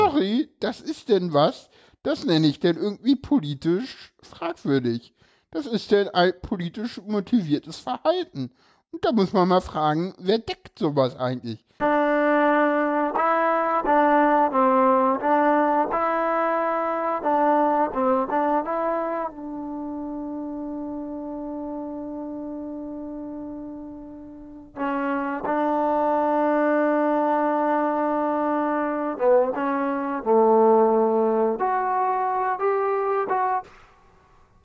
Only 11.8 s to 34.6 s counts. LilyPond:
\new Staff \with { instrumentName = "trombone" } { \time 4/4 \tempo 4 = 88 d'2 e'4 d'4 | c'4 d'4 e'2 | d'4 c'8 d'8 e'4 d'4~ | d'1~ |
d'2. cis'4 | d'1~ | d'4. b8 cis'4 a4~ | a4 fis'4. g'4 fis'8 | }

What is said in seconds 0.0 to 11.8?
sorry, das ist denn was, das nenne ich denn irgendwie politisch fragwürdig. Das ist denn ein politisch motiviertes Verhalten. Und da muss man mal fragen, wer deckt sowas eigentlich?